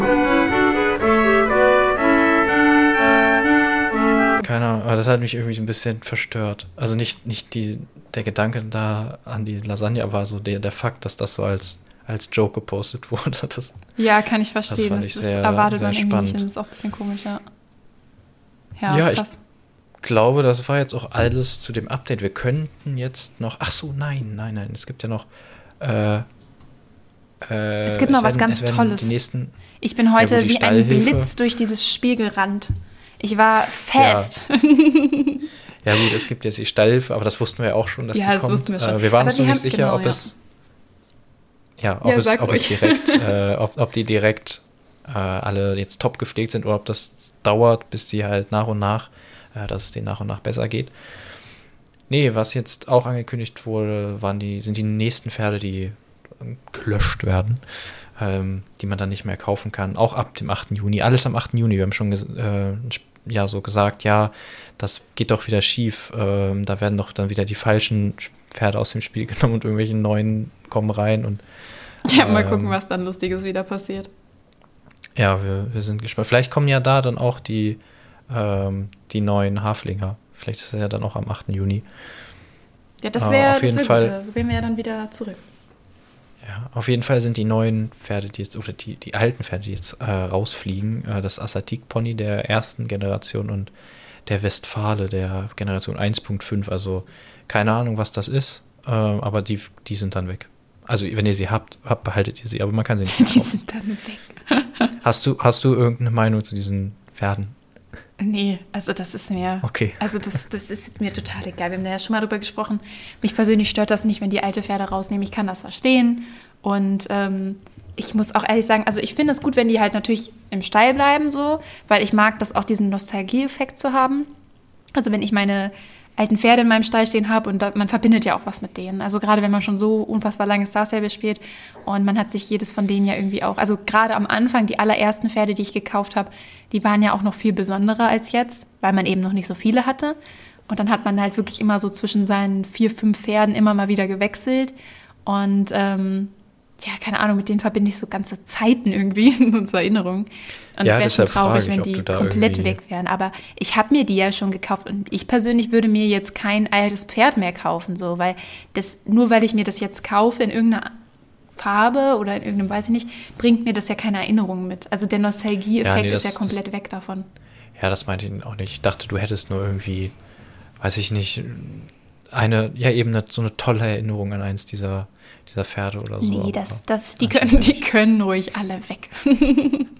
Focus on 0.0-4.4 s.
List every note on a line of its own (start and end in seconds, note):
0.00 0.23 B3
0.00 0.27 D4
0.00 0.50 B4
0.00 0.98 F#5
0.23 0.48 C#4
0.23 0.50 E4
0.50 0.99 D4
0.50 0.72 F#4
0.50 0.74 A4
0.72 0.96 G#4
0.72 0.98 B4
0.99 1.49 A3
0.99 1.23 A4
0.99 1.45 C#5
0.99 1.48 E5
1.23 1.48 G4
1.45 1.96 B3
1.45 1.97 F#4
1.45 1.93 B4
1.45 1.97 D5
1.96 2.45 C#4
1.96 2.46 E4
1.96 4.16 A4
1.96 2.46 E5
2.46 2.95 D4
2.46 2.96 D4
2.46 2.93 F#5
2.93 3.43 A3
2.93 3.44 C#4
2.93 3.42 G5
3.43 3.91 D4
3.43 3.90 D4
3.43 3.92 F#5
3.90 4.39 A3
3.90 4.40 C#4
3.90 4.41 E5
4.17 4.41 G4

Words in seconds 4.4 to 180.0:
keine Ahnung, aber das hat mich irgendwie so ein bisschen verstört. Also nicht, nicht die, der Gedanke da an die Lasagne, aber so der, der Fakt, dass das so als, als Joke gepostet wurde. Das, ja, kann ich verstehen. Das, das, sehr, erwartet sehr man spannend. nicht. Das ist auch ein bisschen komisch, ja. Ja, ja ich glaube, das war jetzt auch alles zu dem Update. Wir könnten jetzt noch. Ach so, nein, nein, nein. Es gibt ja noch. Äh, äh, es gibt noch was werden, ganz Tolles. Nächsten, ich bin heute ja, wie ein Blitz durch dieses Spiel gerannt. Ich war fest. Ja. ja. gut, es gibt jetzt die Stallhilfe, aber das wussten wir ja auch schon, dass ja, die das kommt. Wussten wir, schon. Äh, wir waren uns noch nicht sicher, genau, ob es ja, ob, es, ob es direkt, äh, ob, ob die direkt äh, alle jetzt top gepflegt sind oder ob das dauert, bis die halt nach und nach, äh, dass es denen nach und nach besser geht. Nee, was jetzt auch angekündigt wurde, waren die, sind die nächsten Pferde, die gelöscht werden ähm, die man dann nicht mehr kaufen kann. Auch ab dem 8. Juni. Alles am 8. Juni. Wir haben schon äh, ja so gesagt, ja, das geht doch wieder schief. Ähm, da werden doch dann wieder die falschen Pferde aus dem Spiel genommen und irgendwelche neuen kommen rein und ja, mal ähm, gucken, was dann Lustiges wieder passiert. Ja, wir, wir sind gespannt. Vielleicht kommen ja da dann auch die, ähm, die neuen Haflinger. Vielleicht ist es ja dann auch am 8. Juni. Ja, das wäre auf jeden wär Fall. Gut. So wären wir ja dann wieder zurück. Ja, auf jeden Fall sind die neuen Pferde, die jetzt, oder die, die alten Pferde, die jetzt äh, rausfliegen, äh, das Assatik-Pony der ersten Generation und der Westfale der Generation 1.5. Also keine Ahnung, was das ist, äh, aber die, die sind dann weg. Also wenn ihr sie habt, habt, behaltet ihr sie, aber man kann sie nicht. Die sind dann weg. hast du, hast du irgendeine Meinung zu diesen Pferden? Nee, also das ist mir. Okay. Also das, das ist mir total egal. Wir haben da ja schon mal drüber gesprochen. Mich persönlich stört das nicht, wenn die alte Pferde rausnehmen. Ich kann das verstehen. Und ähm, ich muss auch ehrlich sagen, also ich finde es gut, wenn die halt natürlich im Stall bleiben, so, weil ich mag das auch, diesen Nostalgie-Effekt zu haben. Also wenn ich meine alten Pferde in meinem Stall stehen habe und da, man verbindet ja auch was mit denen. Also gerade wenn man schon so unfassbar lange Star Stable spielt und man hat sich jedes von denen ja irgendwie auch, also gerade am Anfang, die allerersten Pferde, die ich gekauft habe, die waren ja auch noch viel besonderer als jetzt, weil man eben noch nicht so viele hatte. Und dann hat man halt wirklich immer so zwischen seinen vier, fünf Pferden immer mal wieder gewechselt. Und ähm, ja, keine Ahnung, mit denen verbinde ich so ganze Zeiten irgendwie in unserer Erinnerung. Und ja, es wäre schon traurig, ich, wenn die komplett weg wären. Aber ich habe mir die ja schon gekauft und ich persönlich würde mir jetzt kein altes Pferd mehr kaufen, so, weil das, nur weil ich mir das jetzt kaufe in irgendeiner Farbe oder in irgendeinem, weiß ich nicht, bringt mir das ja keine Erinnerung mit. Also der Nostalgie-Effekt ja, nee, ist ja komplett das, weg davon. Ja, das meinte ich auch nicht. Ich dachte, du hättest nur irgendwie, weiß ich nicht, eine, ja eben eine, so eine tolle Erinnerung an eins dieser, dieser Pferde oder so. Nee, das, das, die, können, die können ruhig alle weg.